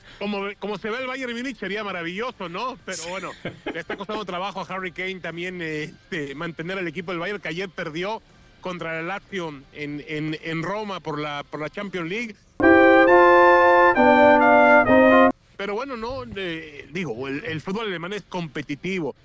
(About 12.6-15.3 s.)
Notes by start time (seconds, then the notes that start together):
12.60 E4 G4 C5 G5
13.06 F4 A5
13.94 B3 D4 D5 G5
14.40 F5
14.85 C4 D#4 C5 D#5
15.10 F4